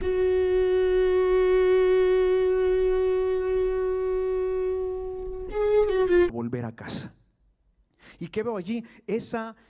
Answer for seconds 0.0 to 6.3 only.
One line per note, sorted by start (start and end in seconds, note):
0.01 5.47 F#4
5.50 5.89 G#4
5.89 6.08 F#4
6.08 6.29 F4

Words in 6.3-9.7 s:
volver a casa. ¿Y qué veo allí? Esa